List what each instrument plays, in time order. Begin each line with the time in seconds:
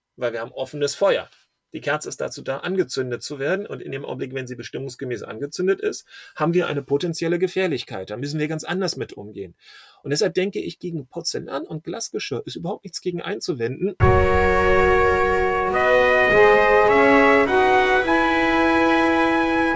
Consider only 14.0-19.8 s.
14.00 double bass F#3, saxophone F#4, viola A#4, trumpet C#5
15.71 double bass B3, viola B4, trumpet D#5
16.30 double bass G#3, saxophone G#4, viola C5
16.87 double bass C#4, viola C#5, trumpet E5
17.45 double bass D#4, saxophone F#4, viola B4, trumpet F#5
18.01 double bass E4, saxophone E4, trumpet G#5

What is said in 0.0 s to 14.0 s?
weil wir haben offenes Feuer. Die Kerze ist dazu da, angezündet zu werden und in dem Augenblick, wenn sie bestimmungsgemäß angezündet ist, haben wir eine potenzielle Gefährlichkeit. Da müssen wir ganz anders mit umgehen. Und deshalb denke ich, gegen Porzellan und Glasgeschirr ist überhaupt nichts gegen einzuwenden.